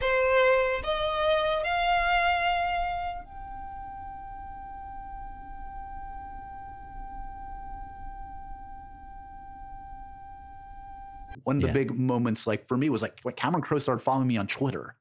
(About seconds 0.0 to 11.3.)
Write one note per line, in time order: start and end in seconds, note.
0.01 0.82 C5
0.83 1.63 D#5
1.63 3.24 F5
3.24 11.35 G5